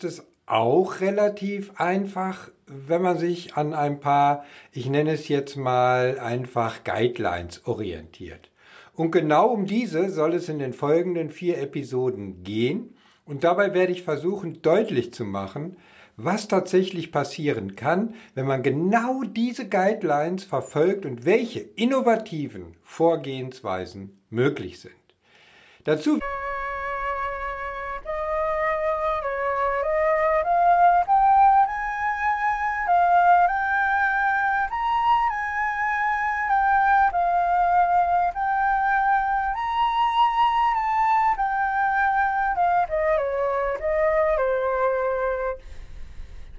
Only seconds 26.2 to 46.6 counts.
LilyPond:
\new Staff \with { instrumentName = "flute" } { \time 4/4 \tempo 4 = 99 cis''2. dis''4~ | dis''4 cis''4 dis''4 f''4 | g''4 gis''2 f''4 | g''2 ais''4 gis''4~ |
gis''4 g''4 f''2 | g''2 ais''2 | a''4 g''2 f''8 dis''8 | cis''4 dis''4 c''2 | }